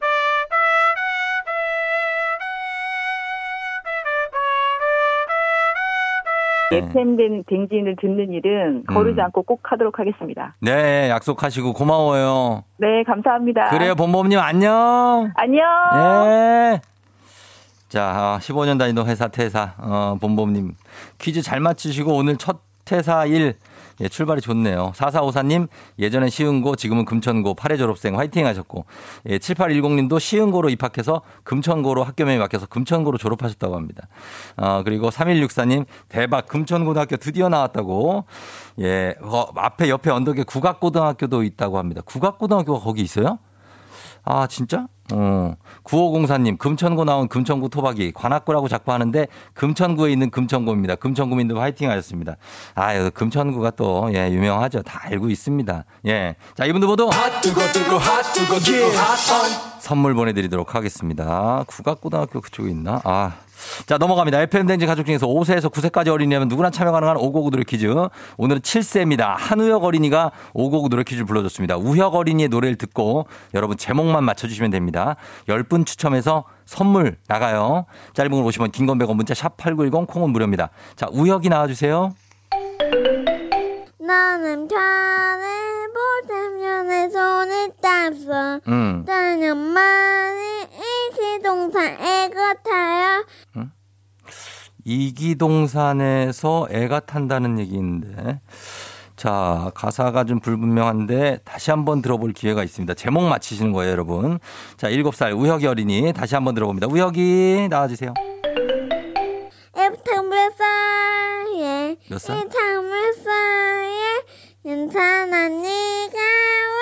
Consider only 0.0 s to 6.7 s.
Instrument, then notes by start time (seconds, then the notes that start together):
trumpet
0.01 D5
0.51 E5
0.95 F#5
1.46 E5
2.39 F#5
3.84 E5
4.04 D5
4.32 C#5
4.79 D5
5.28 E5
5.74 F#5
6.25 E5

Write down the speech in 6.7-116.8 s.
이 FM 댕- 댕진을 듣는 일은 거르지 음. 않고 꼭 하도록 하겠습니다. 네, 약속하시고 고마워요. 네, 감사합니다. 그래요, 본범님 안녕! 안녕. 예. 자, 15년 다니던 회사 퇴사, 어, 본범님. 퀴즈 잘 맞히시고 오늘 첫 퇴사일, 예, 출발이 좋네요. 4454님, 예전엔 시흥고, 지금은 금천고, 8회 졸업생 화이팅 하셨고, 예, 7810님도 시흥고로 입학해서 금천고로 학교명이 바뀌어서 금천고로 졸업하셨다고 합니다. 어, 그리고 3164님, 대박, 금천고등학교 드디어 나왔다고, 예, 어, 앞에 옆에 언덕에 국악고등학교도 있다고 합니다. 국악고등학교가 거기 있어요? 아, 진짜? 어. 9504님, 금천구 나온 금천구 토박이, 관악구라고 자꾸 하는데, 금천구에 있는 금천구입니다. 금천구민들 화이팅 하셨습니다. 아유, 금천구가 또, 예, 유명하죠. 다 알고 있습니다. 예. 자, 이분들 모두 선물 보내드리도록 하겠습니다. 국악고등학교 그쪽에 있나? 아. 자, 넘어갑니다. FM댕지 가족 중에서 5세에서 9세까지 어린이라면 누구나 참여 가능한 오고구 노래 퀴즈. 오늘은 7세입니다. 한우혁 어린이가 오고구 노래 퀴즈를 불러줬습니다. 우혁 어린이의 노래를 듣고 여러분 제목만 맞춰주시면 됩니다. 10분 추첨해서 선물 나가요. 짧은 걸 50원, 긴건 100원, 문자 샵 8910, 콩은 무료입니다. 자, 우혁이 나와주세요. 나는 보자면 내 손을 땄어. 음. 나는 많이 일시동사애 같아요. 이기동산에서 애가 탄다는 얘기 있는데. 자, 가사가 좀 불분명한데 다시 한번 들어볼 기회가 있습니다. 제목 맞히시는 거예요, 여러분. 자, 7살 우혁이 어린이 다시 한번 들어봅니다. 우혁이 나와주세요. 몇 살? 이참을 사이에 괜찮아 네가